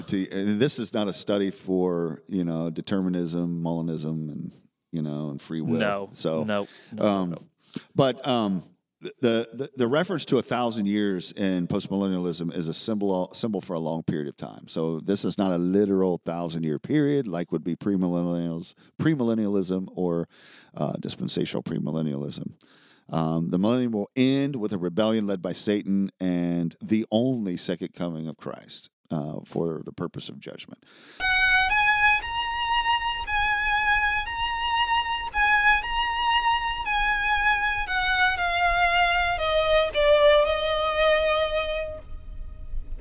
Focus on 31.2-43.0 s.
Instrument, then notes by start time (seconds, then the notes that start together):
violin
31.20 F#5
31.69 G#5
32.21 A#5
33.26 G#5
34.25 A#5
35.33 G#5
35.82 A#5
36.84 G#5
37.87 F#5
38.37 F5
39.38 D#5
39.94 D5
40.44 D#5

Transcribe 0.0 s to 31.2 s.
To, and this is not a study for you know determinism, Molinism, and you know and free will. no, so no, no, um, no. But um, the, the reference to a thousand years in postmillennialism is a symbol symbol for a long period of time. So this is not a literal thousand year period like would be premillennials premillennialism or uh, dispensational premillennialism. Um, the millennium will end with a rebellion led by Satan and the only second coming of Christ uh, for the purpose of judgment.